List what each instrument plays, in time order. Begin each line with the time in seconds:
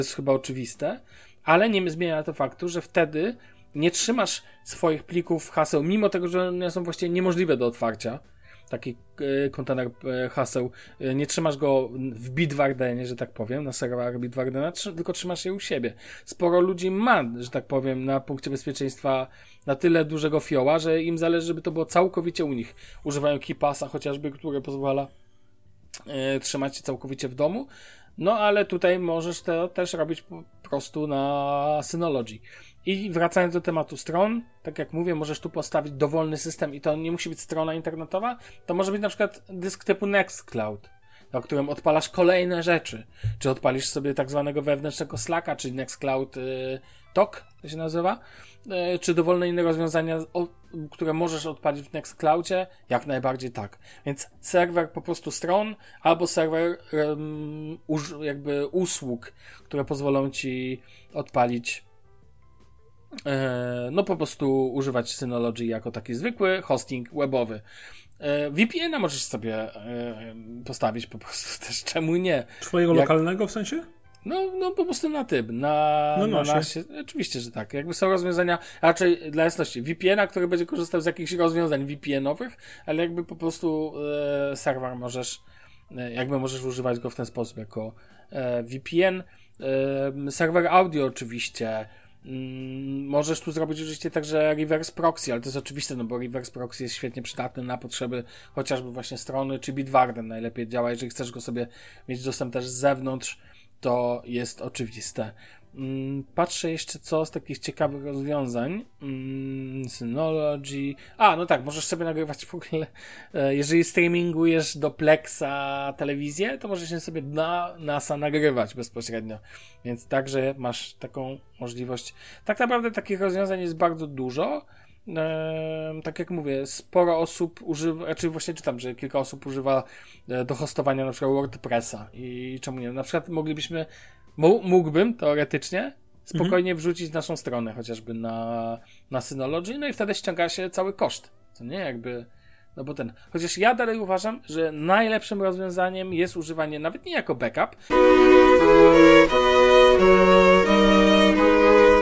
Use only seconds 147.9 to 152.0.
147.90 bassoon B3, viola D#4 F#4, violin B4
148.58 bassoon E3, viola E4 G#4
148.92 viola A#4, violin C#5
149.27 bassoon B3, viola F#4 B4, violin D#5
149.96 bassoon F#3, viola A#4, violin C#5
150.63 bassoon G3, viola D#4, violin D#5
151.35 bassoon G#3, viola G#4, violin B4